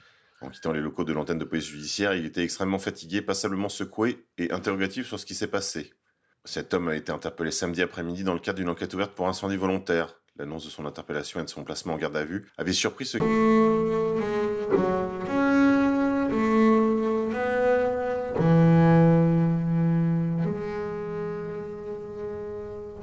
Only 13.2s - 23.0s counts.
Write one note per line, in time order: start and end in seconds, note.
13.20 14.20 A3
14.20 14.71 G#3
14.75 15.26 F#3
15.26 16.30 C#4
16.30 17.32 A3
17.32 18.35 B3
18.38 20.44 E3
20.44 23.02 G#3